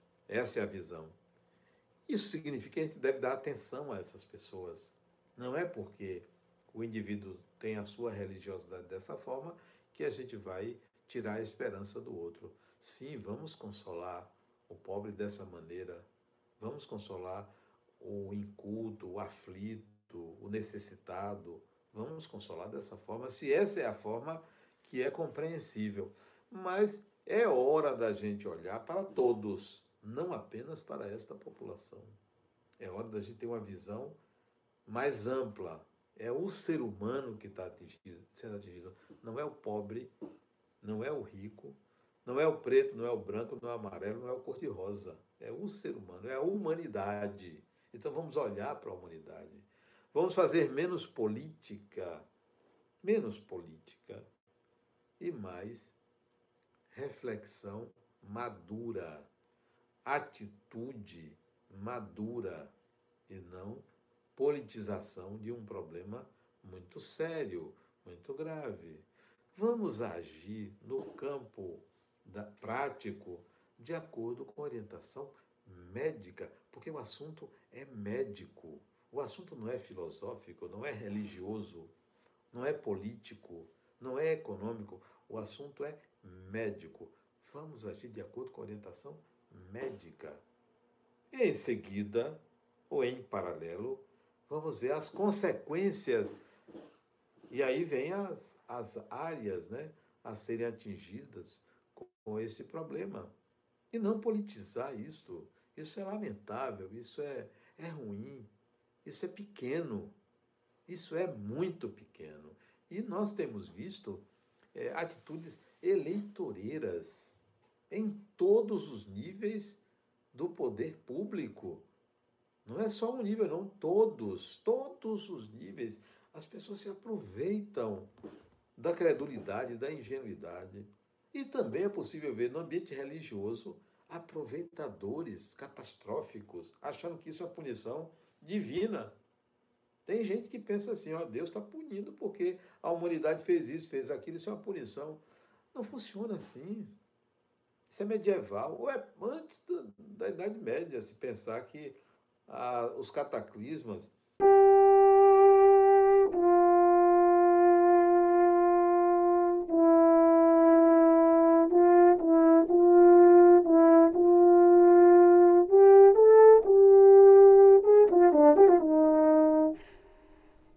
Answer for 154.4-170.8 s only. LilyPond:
\new Staff \with { instrumentName = "horn" } { \time 4/4 \tempo 4 = 125 g'1 | f'1~ | f'2. e'4~ | e'2.~ e'16 f'8.~ |
f'16 e'4 f'2 e'8.~ | e'16 f'2.~ f'16 g'8~ | g'8 a'4 g'2~ g'8 | gis'8 f'8 d'8 g'16 f'16 dis'2 | }